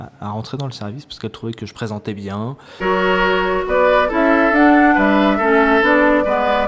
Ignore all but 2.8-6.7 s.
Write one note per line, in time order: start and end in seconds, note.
2.80 3.65 F#3
2.80 4.07 F#4
2.80 3.65 A#4
2.80 3.64 C#5
3.67 4.10 B3
3.67 4.08 B4
3.67 4.11 D5
4.08 4.51 C#4
4.08 4.52 E4
4.08 4.94 A4
4.08 4.55 E5
4.51 4.94 D4
4.51 5.41 D4
4.51 4.98 F#5
4.94 5.39 G3
4.94 5.37 B4
4.94 5.84 E5
5.37 5.82 A3
5.37 5.81 C#4
5.37 6.23 A4
5.81 6.25 B3
5.81 6.24 D4
5.81 6.68 D5
6.24 6.68 G#3
6.24 6.68 B3
6.24 6.67 B4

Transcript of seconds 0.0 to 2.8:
à, rentrer dans le service parce qu'elle trouvait que je présentais bien,